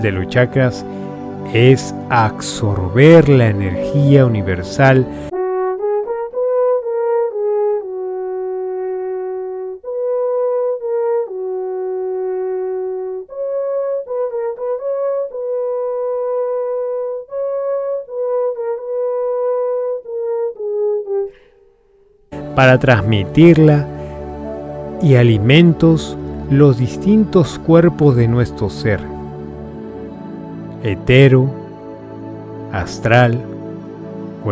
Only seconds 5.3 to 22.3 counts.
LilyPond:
\new Staff \with { instrumentName = "horn" } { \time 4/4 \tempo 4 = 120 fis'4 gis'8 ais'8 b'4 ais'4 | gis'4 fis'2.~ | fis'4 b'2 ais'4 | fis'1 |
cis''4. b'8 ais'8 b'8 cis''4 | b'1 | cis''4. b'4 ais'8 b'4~ | b'4. ais'4 gis'4 g'8 | }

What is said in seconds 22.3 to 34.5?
para transmitirla y alimentos los distintos cuerpos de nuestro ser, hetero, astral o